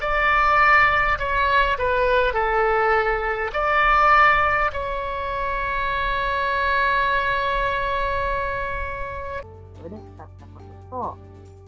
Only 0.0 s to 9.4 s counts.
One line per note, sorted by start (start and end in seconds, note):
0.00 1.18 D5
1.18 1.77 C#5
1.78 2.33 B4
2.33 3.51 A4
3.53 4.71 D5
4.72 9.43 C#5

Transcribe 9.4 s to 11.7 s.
嬉しかったこと